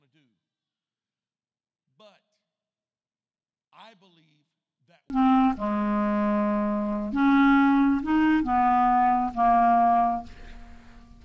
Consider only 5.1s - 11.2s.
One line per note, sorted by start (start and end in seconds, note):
5.10 5.54 C4
5.56 7.12 G#3
7.12 8.01 C#4
8.02 8.43 D#4
8.43 9.32 B3
9.34 10.23 A#3